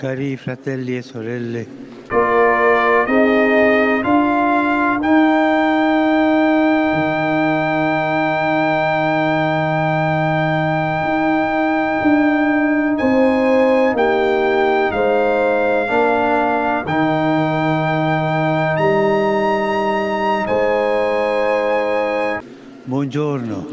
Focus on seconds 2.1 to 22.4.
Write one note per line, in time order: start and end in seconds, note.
2.10 3.07 A#3
2.10 3.07 F4
2.10 3.08 A#4
2.10 3.06 D5
3.06 4.04 C4
3.06 4.03 D#4
3.06 4.03 G#4
3.06 4.03 D#5
4.03 5.00 D4
4.03 5.00 F4
4.03 12.98 A#4
4.03 5.00 F5
5.00 6.92 D#4
5.00 15.87 D#4
5.00 12.97 G5
6.92 11.03 D#3
11.03 12.00 D#4
12.01 12.98 D4
12.97 13.93 C4
12.97 13.95 C5
12.97 13.94 G#5
13.93 14.90 A#3
13.93 14.93 G4
13.93 14.91 G5
14.91 15.89 G#3
14.91 15.90 C5
14.91 16.85 F5
15.87 16.85 A#3
15.87 16.84 D4
15.87 20.46 A#4
16.85 18.78 D#3
16.85 22.40 D#4
16.85 18.76 G5
18.76 20.47 G3
18.76 20.46 A#5
20.46 22.40 G#3
20.46 22.40 C5
20.46 22.40 G#5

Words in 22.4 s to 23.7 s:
buongiorno.